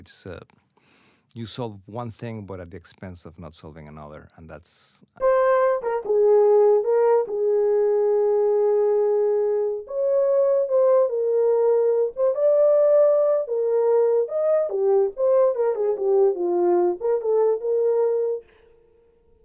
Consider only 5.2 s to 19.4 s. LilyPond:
\new Staff \with { instrumentName = "horn" } { \time 4/4 \tempo 4 = 145 c''4. ais'8 gis'2 | ais'4 gis'2.~ | gis'2.~ gis'16 cis''8.~ | cis''4~ cis''16 c''4 ais'4.~ ais'16~ |
ais'8. c''8 d''2~ d''8. | ais'2 dis''4 g'4 | c''4 ais'8 gis'8 g'4 f'4~ | f'8 ais'8 a'4 ais'2 | }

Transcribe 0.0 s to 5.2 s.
It's uh, you solve one thing, but at the expense of not solving another, and that's